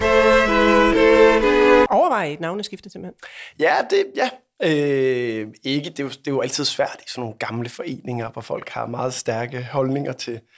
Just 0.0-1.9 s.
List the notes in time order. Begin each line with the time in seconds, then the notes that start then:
0.00 A3 A4 C5 E5
0.44 G#3 E4 B4
0.92 A3 A4 C5
1.39 B3 D4 G#4 B4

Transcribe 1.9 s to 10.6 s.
Overvej et navneskifte simpelthen. Ja, det, ja. Øh, ikke. Det, er jo, det er jo altid svært i sådan nogle gamle foreninger, hvor folk har meget stærke holdninger til